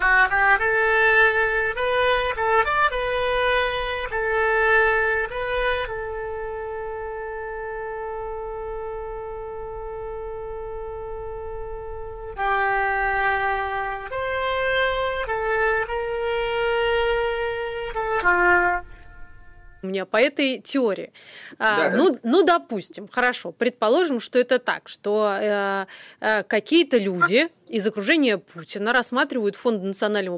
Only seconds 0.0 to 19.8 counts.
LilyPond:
\new Staff \with { instrumentName = "oboe" } { \time 4/4 \tempo 4 = 102 fis'8 g'8 a'2 b'4 | a'8 d''8 b'2 a'4~ | a'4 b'4 a'2~ | a'1~ |
a'1~ | a'4 g'2. | c''2 a'4 ais'4~ | ais'2~ ais'8 a'8 f'4 | }